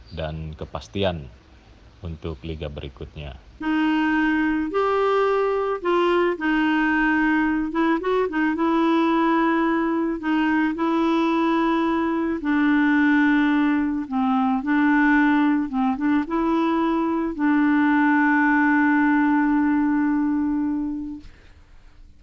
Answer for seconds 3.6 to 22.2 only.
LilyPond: \new Staff \with { instrumentName = "clarinet" } { \time 4/4 \tempo 4 = 109 dis'2 g'2 | f'4 dis'2~ dis'8 e'8 | fis'8 dis'8 e'2. | dis'4 e'2. |
d'2. c'4 | d'2 c'8 d'8 e'4~ | e'4 d'2.~ | d'1 | }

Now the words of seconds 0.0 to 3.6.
dan kepastian untuk liga berikutnya.